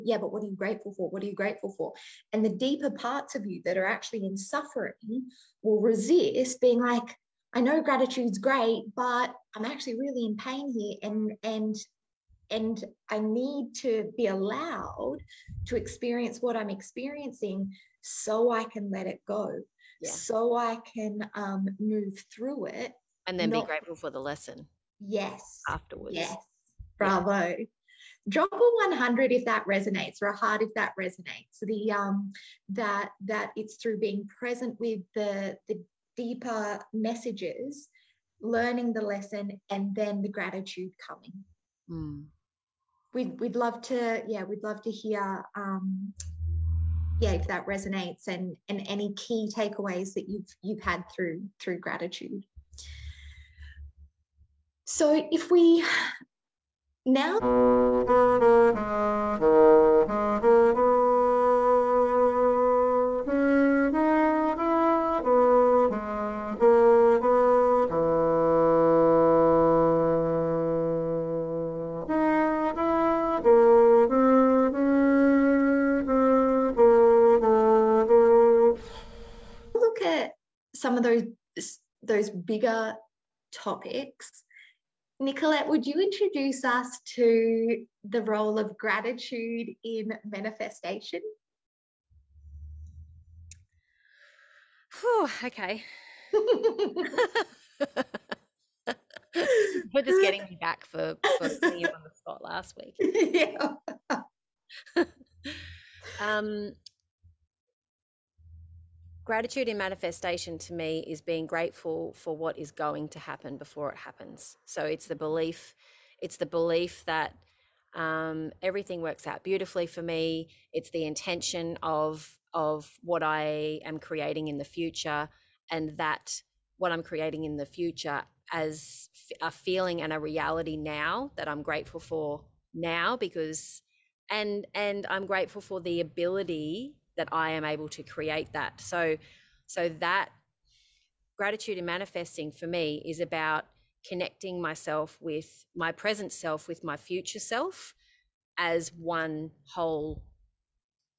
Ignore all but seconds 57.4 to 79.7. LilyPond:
\new Staff \with { instrumentName = "bassoon" } { \time 4/4 \tempo 4 = 90 b,4 b8 ais8 gis4 dis4 | gis8 ais8 b2.~ | b8. cis'4 dis'4 e'4 b16~ | b8. gis4 ais4 b4 e16~ |
e1~ | e2 dis'4 e'4 | ais4 c'4 cis'2 | c'4 ais4 a4 ais4 | }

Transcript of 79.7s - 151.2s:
look at some of those those bigger topics, Nicolette, would you introduce us to the role of gratitude in manifestation? Whew, okay. We're just getting me back for, for you on the spot last week. Yeah. um, gratitude in manifestation to me is being grateful for what is going to happen before it happens. So it's the belief, it's the belief that um, everything works out beautifully for me. It's the intention of of what I am creating in the future, and that what I'm creating in the future as a feeling and a reality now that I'm grateful for now because and and I'm grateful for the ability that I am able to create that. So so that gratitude and manifesting for me is about connecting myself with my present self with my future self as one whole